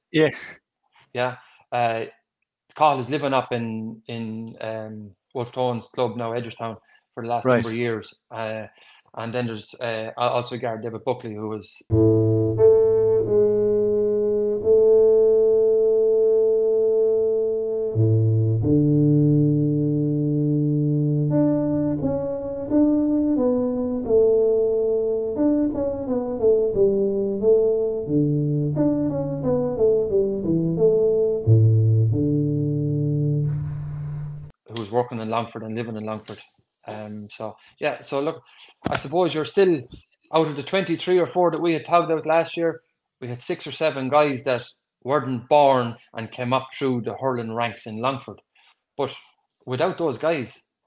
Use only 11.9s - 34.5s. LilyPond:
\new Staff \with { instrumentName = "tuba" } { \time 4/4 \tempo 4 = 89 a,4 a4 gis2 | a1~ | a4 a,4 d2~ | d2 d'4 cis'4 |
d'4 b4 a2 | d'8 cis'8 b8 a8 g4 a4 | d4 d'8 cis'8 b8 a8 g8 e8 | a4 a,4 d2 | }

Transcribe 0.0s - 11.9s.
Yes. Yeah. Uh, Cahan is living up in in um, Wolf Tone's club now, Edgeworthstown, for the last right. number of years. Uh, and then there's uh, also Gareth David Buckley, who was